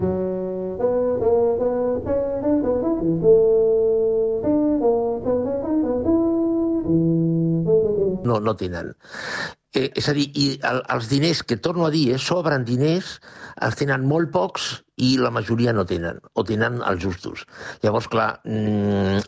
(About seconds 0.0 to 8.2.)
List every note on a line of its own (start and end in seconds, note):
0.00 0.79 F#3
0.79 1.19 B3
1.20 1.59 A#3
1.59 1.99 B3
2.05 2.42 C#4
2.42 2.62 D4
2.63 2.82 B3
2.82 2.99 E4
2.99 3.20 E3
3.22 4.42 A3
4.43 4.80 D4
4.80 5.21 A#3
5.24 5.44 B3
5.44 5.62 C#4
5.62 5.83 D#4
5.83 6.03 B3
6.04 6.85 E4
6.85 7.65 E3
7.65 7.83 A3
7.83 7.93 G#3
7.96 8.04 G3
8.04 8.24 F#3